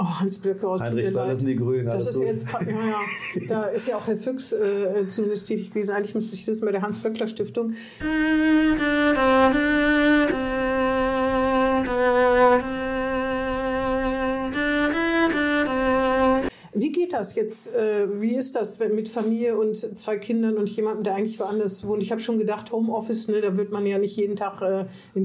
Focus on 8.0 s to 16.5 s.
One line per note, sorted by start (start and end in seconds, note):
8.00 8.77 D#4
8.77 9.15 D4
9.15 9.51 C4
9.51 10.28 D4
10.31 11.85 C4
11.85 12.60 B3
12.60 14.52 C4
14.53 14.92 D4
14.92 15.31 E4
15.33 15.66 D4
15.66 16.43 C4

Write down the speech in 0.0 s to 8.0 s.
Oh, Hans Blöcke, Heinrich Böll, das sind die Grünen, Das ist jetzt, ja, ja, da ist ja auch Herr Füchs äh, zumindest tätig gewesen. Eigentlich müsste ich sitzen bei der Hans-Böckler-Stiftung.